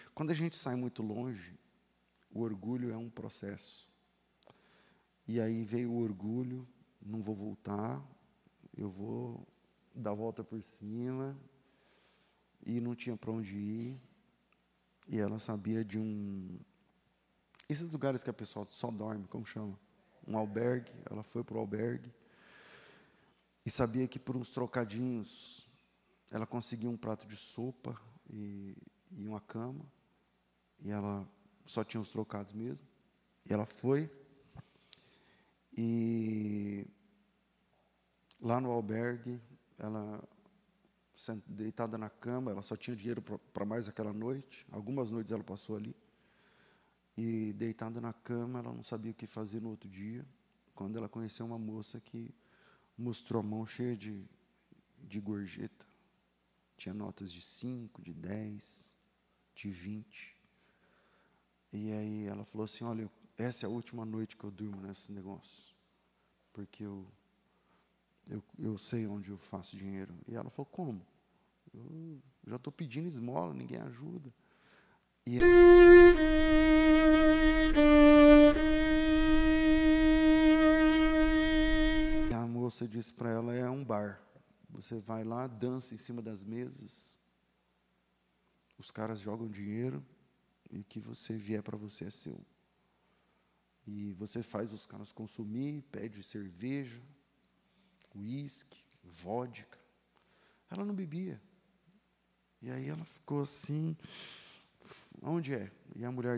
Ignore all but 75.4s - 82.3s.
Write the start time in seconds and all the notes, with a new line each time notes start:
75.40 F4
76.14 D#4
77.75 D4
78.55 D#4